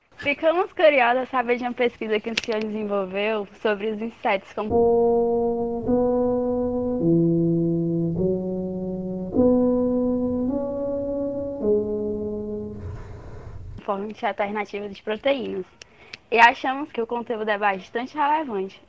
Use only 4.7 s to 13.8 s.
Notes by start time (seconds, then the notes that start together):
4.70 A#3
5.86 B3
7.00 E3
8.17 F#3
9.36 B3
10.47 C#4
11.61 G#3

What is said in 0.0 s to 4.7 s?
Ficamos curiosos a saber de uma pesquisa que o senhor desenvolveu sobre os insetos como